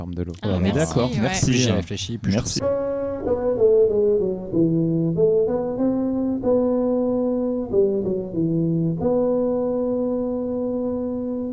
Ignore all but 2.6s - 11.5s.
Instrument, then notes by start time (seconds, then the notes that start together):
tuba
2.60 C#4
3.26 B3
3.57 A3
3.89 G#3
4.19 F#3
4.52 E3
5.15 A3
5.47 B3
5.77 C4
6.43 B3
7.71 G3
8.04 F#3
8.33 E3
9.00 B3